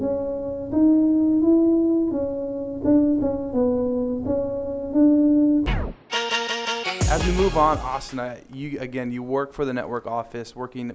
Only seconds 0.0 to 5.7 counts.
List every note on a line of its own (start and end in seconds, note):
0.00 0.71 C#4
0.72 1.41 D#4
1.41 2.10 E4
2.10 2.81 C#4
2.84 3.19 D4
3.21 3.53 C#4
3.53 4.23 B3
4.25 4.93 C#4
4.93 5.63 D4